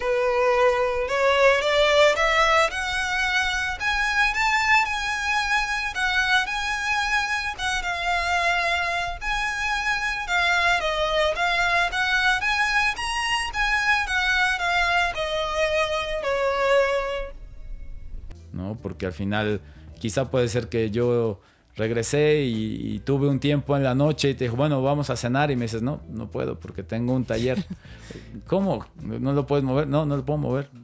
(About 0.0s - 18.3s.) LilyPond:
\new Staff \with { instrumentName = "violin" } { \time 4/4 \tempo 4 = 111 b'2 cis''4 d''4 | e''4 fis''2 gis''4 | a''4 gis''2 fis''4 | gis''2 fis''8 f''4.~ |
f''4 gis''2 f''4 | dis''4 f''4 fis''4 gis''4 | ais''4 gis''4 fis''4 f''4 | dis''2 cis''2 | }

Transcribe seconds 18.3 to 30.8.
¿no? Porque al final quizá puede ser que yo regresé y, tuve un tiempo en la noche y te dijo, bueno, vamos a cenar y me dices, no, no puedo porque tengo un taller. ¿Cómo? ¿No lo puedes mover? No, no lo puedo mover.